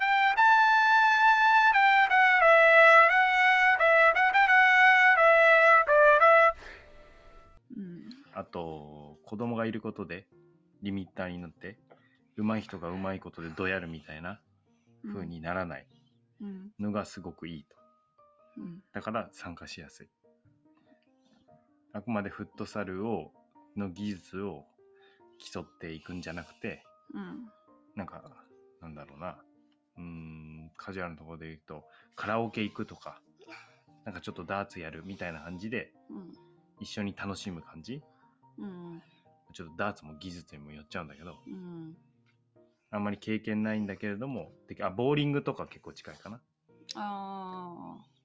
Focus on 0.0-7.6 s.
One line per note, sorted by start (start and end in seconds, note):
0.00 0.34 G5
0.36 1.73 A5
1.73 2.08 G5
2.09 2.41 F#5
2.41 3.09 E5
3.09 3.78 F#5
3.78 4.13 E5
4.15 4.32 F#5
4.33 4.47 G5
4.47 5.16 F#5
5.16 5.85 E5
5.87 6.19 D5
6.19 6.54 E5